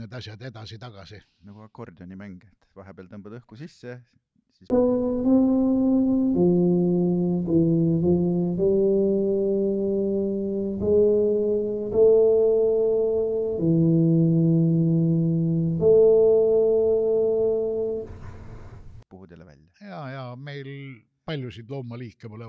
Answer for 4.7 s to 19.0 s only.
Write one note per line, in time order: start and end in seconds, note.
4.70 5.24 B3
5.24 6.34 C4
6.34 7.45 F3
7.47 8.01 E3
8.01 8.57 F3
8.57 10.79 G3
10.80 11.91 G#3
11.92 13.58 A3
13.58 15.80 E3
15.80 18.02 A3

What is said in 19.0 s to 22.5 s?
puhud jälle välja. ja, ja meil paljusid loomaliike pole